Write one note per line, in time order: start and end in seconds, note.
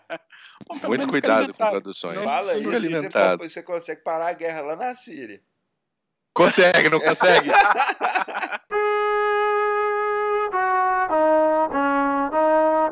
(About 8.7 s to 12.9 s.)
8.71 10.51 G#4
10.52 11.09 F#4
11.09 11.69 D#4
11.72 12.31 C#4
12.31 12.91 D#4